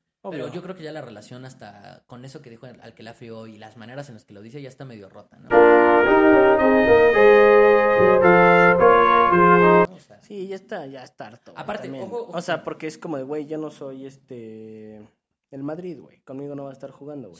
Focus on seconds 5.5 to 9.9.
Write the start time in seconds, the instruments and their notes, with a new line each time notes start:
5.50 tuba A#3, trombone D4, horn F4, trumpet A#4
6.04 trombone D#4, tuba D#4, horn G4
6.32 tuba C#4
6.57 tuba C4, horn G#4, trumpet D#5
6.86 tuba A#3, horn A#4
7.12 tuba G#3, trombone G#4, horn C5
7.98 tuba F#3
8.21 tuba F3, trombone A4, trumpet F5
8.78 tuba A#3, trombone F4, trumpet C#5
9.03 horn A#4
9.31 tuba F3, horn G#4, trumpet C5
9.61 trombone D#4